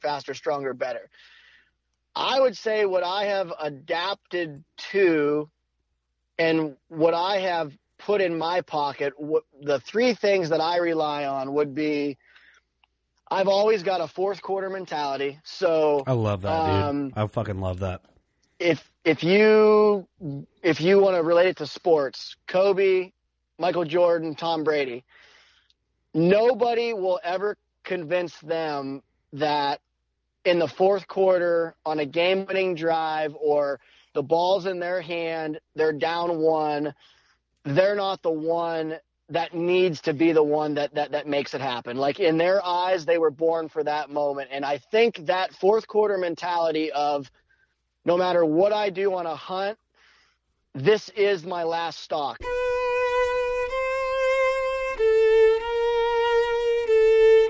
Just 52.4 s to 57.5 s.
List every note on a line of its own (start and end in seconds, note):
52.42 53.69 B4
53.69 54.96 C5
54.97 55.60 A4
55.60 56.86 A#4
56.86 57.50 A4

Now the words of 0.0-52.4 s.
faster, stronger, better. I would say what I have adapted to, and what I have put in my pocket. What, the three things that I rely on would be. I've always got a fourth quarter mentality. So I love that, um, dude. I fucking love that. If if you if you want to relate it to sports, Kobe, Michael Jordan, Tom Brady, nobody will ever convince them that in the fourth quarter on a game winning drive or the ball's in their hand, they're down one, they're not the one that needs to be the one that, that, that makes it happen. Like in their eyes, they were born for that moment. And I think that fourth quarter mentality of no matter what I do on a hunt, this is my last stock.